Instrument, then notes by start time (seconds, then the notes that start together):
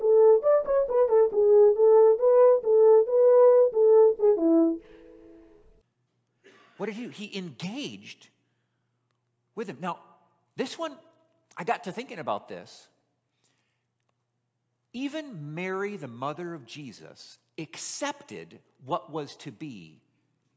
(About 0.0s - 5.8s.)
horn
0.00 A4
0.42 D5
0.65 C#5
0.88 B4
1.08 A4
1.32 G#4
1.75 A4
2.18 B4
2.63 A4
3.06 B4
3.72 A4
4.18 G#4
4.36 E4